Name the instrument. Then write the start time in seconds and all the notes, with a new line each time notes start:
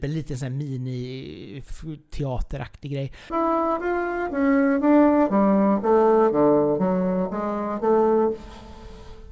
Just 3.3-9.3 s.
bassoon
3.30 E4
3.80 F4
4.31 C#4
4.80 D4
5.29 G3
5.82 A3
6.31 D3
6.78 F#3
7.30 G#3
7.80 A3